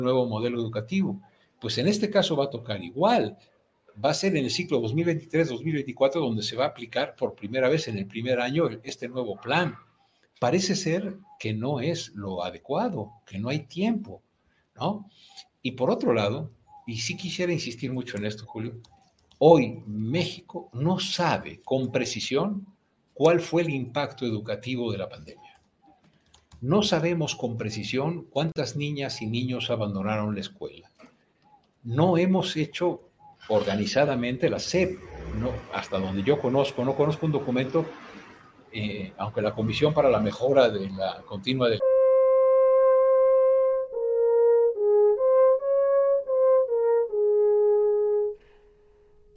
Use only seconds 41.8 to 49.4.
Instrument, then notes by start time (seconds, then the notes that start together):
horn
41.80 C5
43.93 A#4
44.75 G#4
45.16 C5
45.59 C#5
46.25 C5
46.67 A#4
47.09 G#4